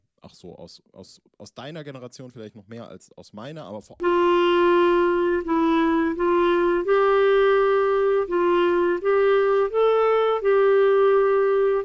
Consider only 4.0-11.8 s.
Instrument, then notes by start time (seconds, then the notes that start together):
clarinet
4.00 F4
5.44 E4
6.15 F4
6.84 G4
8.28 F4
9.01 G4
9.70 A4
10.42 G4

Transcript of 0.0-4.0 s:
ach so, aus, aus, aus deiner Generation vielleicht noch mehr als aus meiner, aber vor